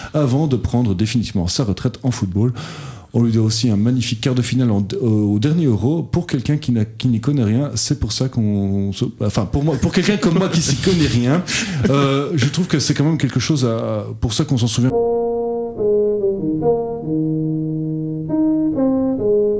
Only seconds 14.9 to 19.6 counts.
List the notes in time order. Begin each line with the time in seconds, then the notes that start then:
14.90 A#3
15.77 G#3
16.19 G3
16.38 D#3
16.61 A#3
17.02 D#3
18.29 D#4
18.75 C4
19.18 G#3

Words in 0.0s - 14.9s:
avant de prendre définitivement sa retraite en football. On lui doit aussi un magnifique quart de finale en- au, au dernier Euro. Pour quelqu'un qui n'a- qui n'y connaît rien, c'est pour ça qu'on. Enfin, pour moi, pour quelqu'un comme moi qui s'y connaît rien, euh, je trouve que c'est quand même quelque chose à, pour ça qu'on s'en souvient